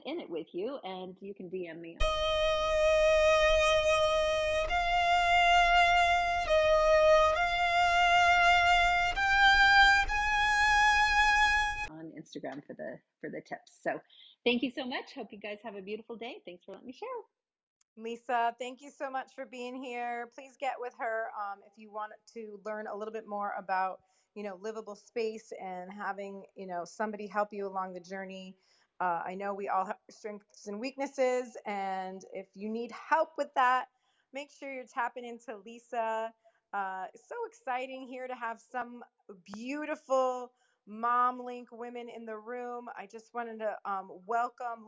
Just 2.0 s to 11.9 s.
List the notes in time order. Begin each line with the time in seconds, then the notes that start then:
2.00 D#5
4.69 F5
6.47 D#5
7.35 F5
9.15 G5
10.08 G#5